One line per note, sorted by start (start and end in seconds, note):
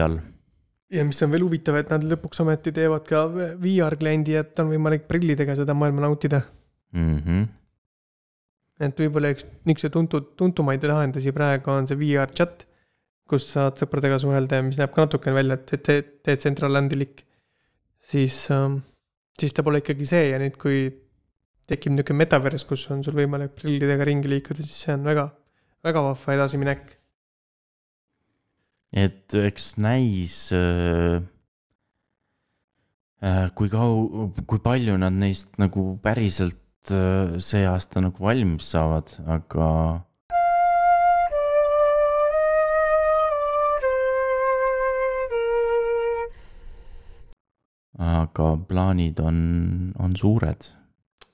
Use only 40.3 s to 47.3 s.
40.30 41.30 F5
41.30 42.30 D5
42.30 43.30 D#5
43.30 43.80 D5
43.81 45.29 C5
45.29 46.29 A#4